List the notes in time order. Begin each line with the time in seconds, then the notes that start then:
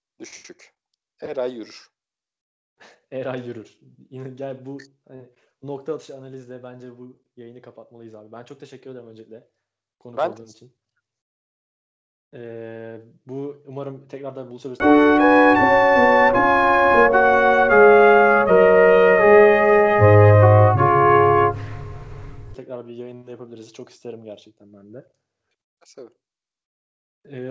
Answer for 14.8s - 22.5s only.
14.80 D4 F#4 A4 F#5
15.19 B4 G#5
15.55 C#4 C#5 A5
15.95 B3
16.32 C#4 F4 G#5
16.94 A#3
17.12 F#4 F#5
17.69 G#3 G#4 F5
18.46 F#3 A#4 D#5
19.19 G#3 G#4
19.99 G#2 C5
20.41 F#4
20.74 C#3 F4 G#4 C#5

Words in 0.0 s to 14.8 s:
Düşük. Eray yürür. Eray yürür. Gel bu hani, nokta atışı analizle bence bu yayını kapatmalıyız abi. Ben çok teşekkür ederim öncelikle konuk ben olduğun için. Ee, bu umarım tekrar da buluşuruz.